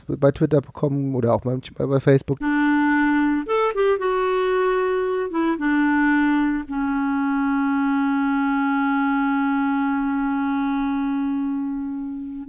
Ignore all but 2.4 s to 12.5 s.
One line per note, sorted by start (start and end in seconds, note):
2.40 3.46 D4
3.46 3.73 A4
3.74 3.98 G4
3.98 5.30 F#4
5.30 5.57 E4
5.57 6.63 D4
6.68 12.48 C#4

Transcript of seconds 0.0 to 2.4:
bei Twitter bekommen oder auch bei, Facebook.